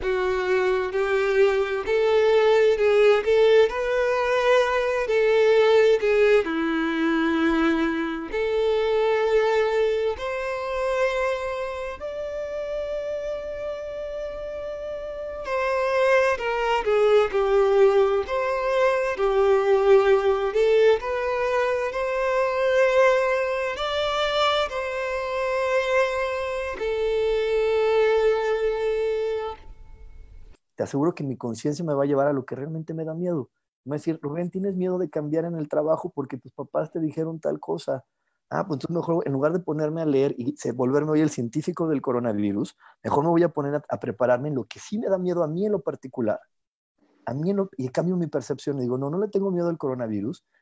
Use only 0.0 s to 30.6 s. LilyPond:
\new Staff \with { instrumentName = "violin" } { \time 4/4 \tempo 4 = 65 fis'4 g'4 a'4 gis'8 a'8 | b'4. a'4 gis'8 e'4~ | e'4 a'2 c''4~ | c''4 d''2.~ |
d''8. c''4 ais'8 gis'8 g'4 c''16~ | c''8. g'4. a'8 b'4 c''16~ | c''4.~ c''16 d''4 c''4~ c''16~ | c''4 a'2. | }